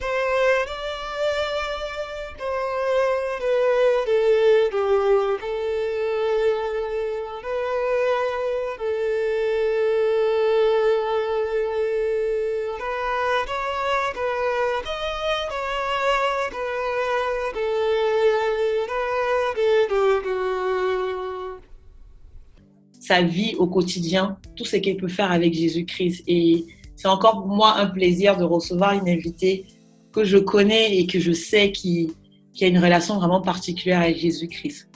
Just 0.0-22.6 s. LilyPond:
\new Staff \with { instrumentName = "violin" } { \time 4/4 \tempo 4 = 89 c''4 d''2~ d''8 c''8~ | c''4 b'4 a'4 g'4 | a'2. b'4~ | b'4 a'2.~ |
a'2. b'4 | cis''4 b'4 dis''4 cis''4~ | cis''8 b'4. a'2 | b'4 a'8 g'8 fis'2 | }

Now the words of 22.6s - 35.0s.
sa vie au quotidien, tout ce qu'elle peut faire avec Jésus-Christ. Et c'est encore pour moi un plaisir de recevoir une invitée que je connais et que je sais qui, qui a une relation vraiment particulière avec Jésus-Christ.